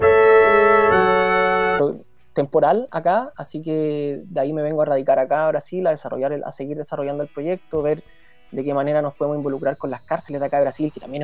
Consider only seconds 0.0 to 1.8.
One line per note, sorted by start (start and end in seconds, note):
0.00 0.45 A3
0.00 1.79 A4
0.00 1.79 C#5
0.00 0.91 E5
0.45 0.90 G#3
0.91 1.79 F#3
0.91 1.79 F#5